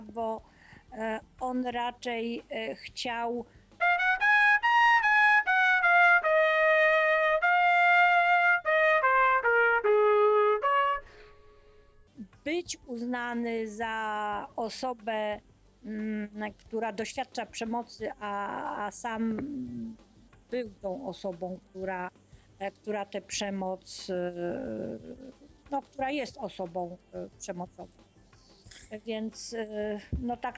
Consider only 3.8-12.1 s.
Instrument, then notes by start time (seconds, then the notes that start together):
trumpet
3.80 F5
3.98 F#5
4.20 G#5
4.62 A#5
5.02 G#5
5.45 F#5
5.82 F5
6.23 D#5
7.41 F5
8.64 D#5
9.02 C5
9.43 A#4
9.84 G#4
10.62 C#5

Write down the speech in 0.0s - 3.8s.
bo on raczej e, chciał